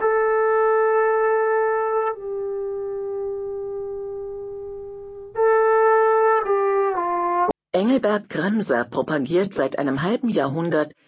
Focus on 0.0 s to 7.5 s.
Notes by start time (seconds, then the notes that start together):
0.00 A4
2.14 G4
5.35 A4
6.44 G4
6.95 F4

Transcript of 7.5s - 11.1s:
Engelbert Gremser propagiert seit einem halben Jahrhundert